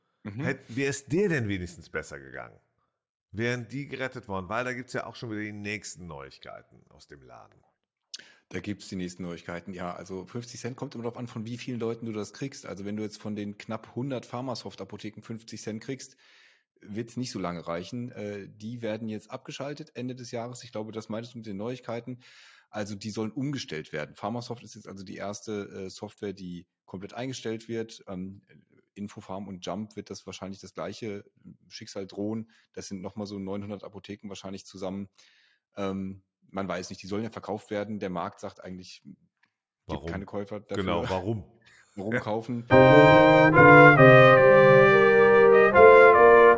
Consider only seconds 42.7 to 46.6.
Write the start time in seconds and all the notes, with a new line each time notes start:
42.70 C3 D#4 C5 G5
42.89 D3
43.11 D#3
43.52 D3 F4 B4 F5
43.96 C3 G4 C5 D#5
44.36 G3 D5
44.91 A#4
45.51 D#5
45.71 A3 F4 C5 F5
46.13 A#3 A#4 D5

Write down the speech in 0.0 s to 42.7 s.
mhm. hätte wäre es dir denn wenigstens besser gegangen? Wären die gerettet worden? Weil da gibt's ja auch schon wieder die nächsten Neuigkeiten aus dem Laden. Da gibt's die nächsten Neuigkeiten, ja. Also 50 Cent kommt immer darauf an, von wie vielen Leuten du das kriegst. Also wenn du jetzt von den knapp 100 Pharmasoft-Apotheken 50 Cent kriegst, wird es nicht so lange reichen. Äh, die werden jetzt abgeschaltet Ende des Jahres. Ich glaube, das meintest du mit den Neuigkeiten. Also die sollen umgestellt werden. Pharmasoft ist jetzt also die erste äh, Software, die komplett eingestellt wird. Ähm, Infofarm und Jump wird das wahrscheinlich das gleiche Schicksal drohen. Das sind nochmal so 900 Apotheken wahrscheinlich zusammen. Ähm, man weiß nicht, die sollen ja verkauft werden. Der Markt sagt eigentlich, Warum? keine Käufer dafür. Genau, warum? rumkaufen.